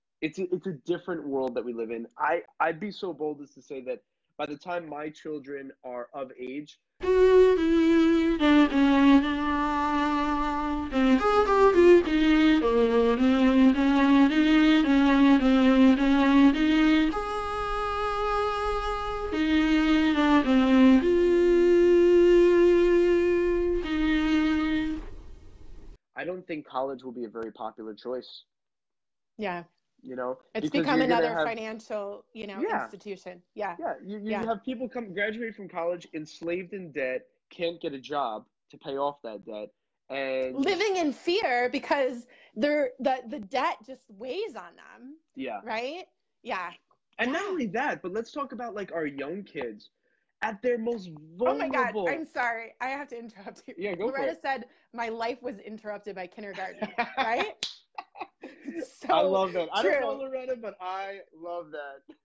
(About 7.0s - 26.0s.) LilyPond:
\new Staff \with { instrumentName = "viola" } { \time 4/4 \tempo 4 = 107 fis'4 e'4. d'8 cis'4 | d'2. c'8 gis'8 | g'8 f'8 dis'4 ais4 c'4 | cis'4 dis'4 cis'4 c'4 |
cis'4 dis'4 gis'2~ | gis'2 dis'4. d'8 | c'4 f'2.~ | f'2 dis'2 | }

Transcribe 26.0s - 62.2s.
I don't think college will be a very popular choice. Yeah. You know, it's become another have, financial, you know, yeah, institution. Yeah. Yeah. You, you yeah. have people come graduate from college enslaved in debt, can't get a job to pay off that debt. And living in fear because they're the the debt just weighs on them. Yeah. Right? Yeah. And not only that, but let's talk about like our young kids at their most vulnerable. Oh my god! I'm sorry, I have to interrupt you. Yeah, go Loretta for it. said my life was interrupted by kindergarten. right? so I love that. I don't know Loretta, but I love that.